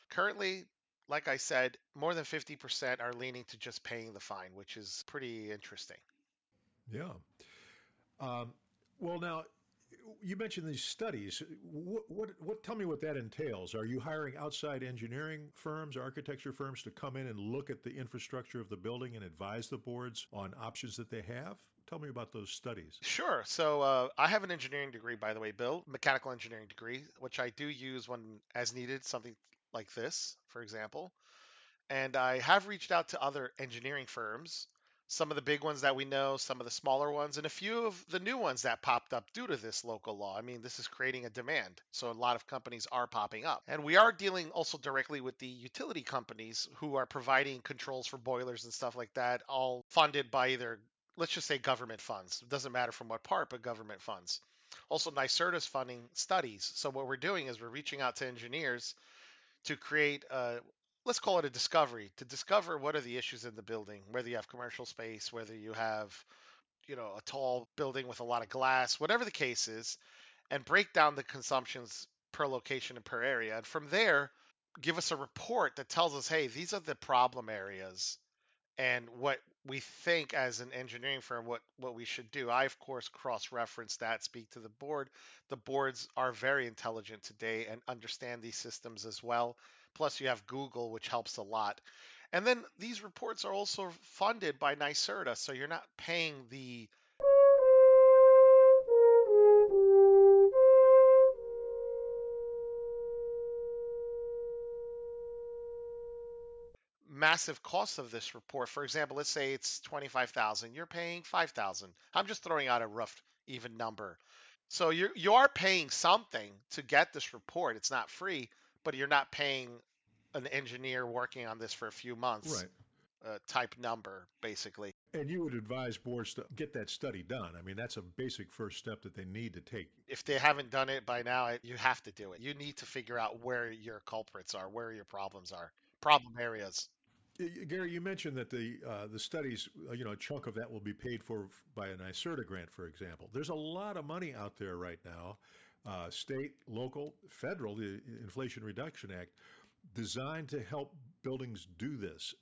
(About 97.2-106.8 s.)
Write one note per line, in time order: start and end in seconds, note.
97.20 97.57 C#5
97.57 98.82 C5
98.87 99.26 A#4
99.26 99.67 G#4
99.69 100.51 G4
100.51 101.34 C5
101.34 106.75 A#4